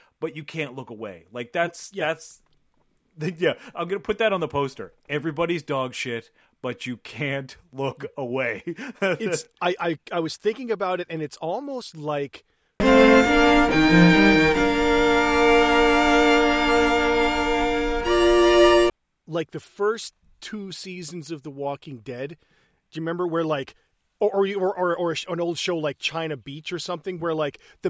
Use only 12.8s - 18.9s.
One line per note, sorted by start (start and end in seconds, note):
12.80 13.24 A3
12.80 13.23 C4
12.80 13.24 C5
12.80 13.70 F5
13.24 13.68 A#3
13.24 13.69 D4
13.24 18.06 A#4
13.69 13.90 D#3
13.69 14.55 D#4
13.69 14.54 G5
13.90 14.12 F3
14.15 14.35 G3
14.35 14.56 D#3
14.54 18.90 A#3
14.54 18.03 D4
14.54 18.02 F5
18.04 18.90 F4
18.04 18.90 D5
18.04 18.90 A#5